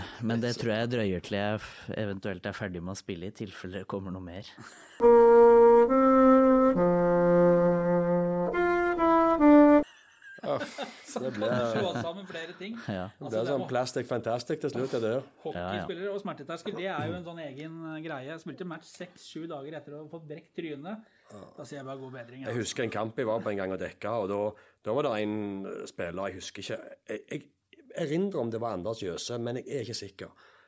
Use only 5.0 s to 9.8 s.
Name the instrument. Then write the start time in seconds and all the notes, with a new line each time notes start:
bassoon
5.00 A#3
5.87 C4
6.74 F3
8.52 F4
8.96 E4
9.38 D4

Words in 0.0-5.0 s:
Men det tror jeg drøyer til jeg eventuelt er ferdig med å spille, i tilfelle det kommer noe mer.